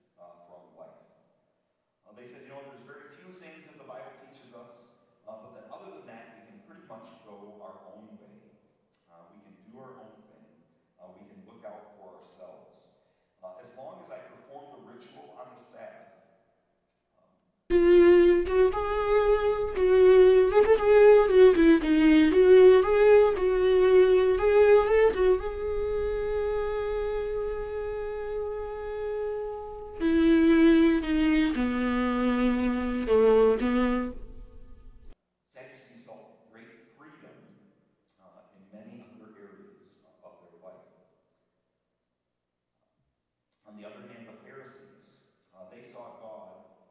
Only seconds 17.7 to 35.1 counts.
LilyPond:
\new Staff \with { instrumentName = "viola" } { \time 4/4 \tempo 4 = 117 f'4. fis'8 gis'2 | fis'4. gis'16 a'16 gis'4 fis'8 e'8 | dis'4 fis'4 gis'4 fis'4~ | fis'4 gis'4 a'8 fis'8 gis'4~ |
gis'1~ | gis'1 | e'2 dis'4 b4~ | b2 a4 b4 | }